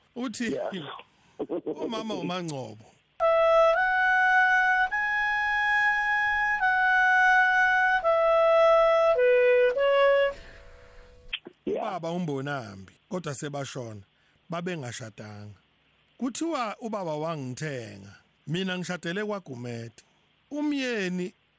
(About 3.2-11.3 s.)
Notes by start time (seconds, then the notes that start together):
3.20 E5
3.74 F#5
4.90 G#5
6.59 F#5
8.02 E5
9.15 B4
9.75 C#5